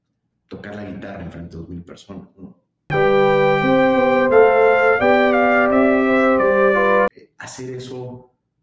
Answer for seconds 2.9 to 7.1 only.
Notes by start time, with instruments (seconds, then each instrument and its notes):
2.90 tuba G3, trombone G4, horn B4, trumpet G5
3.60 tuba C4, horn C5
3.95 tuba B3
4.30 tuba A3, trombone A4, trumpet F5
4.98 tuba B3, trombone G4, horn D5, trumpet G5
5.32 trumpet F5
5.69 tuba C4, trumpet E5
6.06 horn C5
6.38 tuba G3, trumpet D5
6.74 trombone F4, horn B4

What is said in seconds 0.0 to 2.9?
tocar la guitarra en frente a dos mil personas, ¿no?